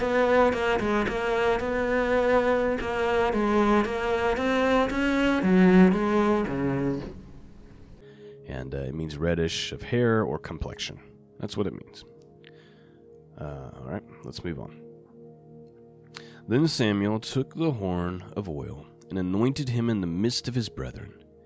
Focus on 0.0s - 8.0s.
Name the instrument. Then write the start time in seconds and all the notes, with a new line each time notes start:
cello
0.00 B3
0.53 A#3
0.79 G#3
1.08 A#3
1.59 B3
2.80 A#3
3.33 G#3
3.85 A#3
4.37 C4
4.90 C#4
5.42 F#3
5.92 G#3
6.47 C#3